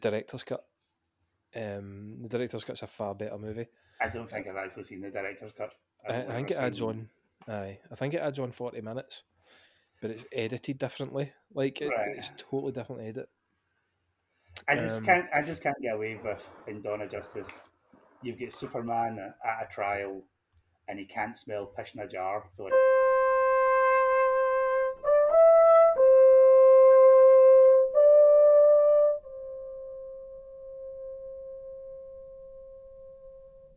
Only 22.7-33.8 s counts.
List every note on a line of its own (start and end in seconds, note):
22.70 24.97 C5
25.03 25.30 D5
25.30 25.95 E5
25.96 27.92 C5
27.93 29.23 D5
29.23 33.77 C5